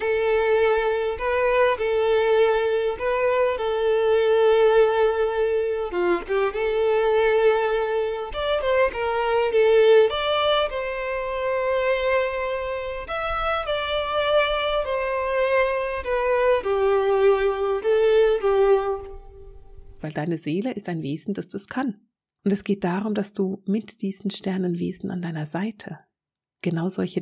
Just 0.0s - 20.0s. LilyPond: \new Staff \with { instrumentName = "violin" } { \time 4/4 \tempo 4 = 101 a'2 b'4 a'4~ | a'4 b'4 a'2~ | a'2 f'8 g'8 a'4~ | a'2 d''8 c''8 ais'4 |
a'4 d''4 c''2~ | c''2 e''4 d''4~ | d''4 c''2 b'4 | g'2 a'4 g'4 | }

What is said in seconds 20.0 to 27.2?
weil deine Seele ist ein Wesen, das das kann. Und es geht darum, dass du mit diesen Sternenwesen an deiner Seite genau solche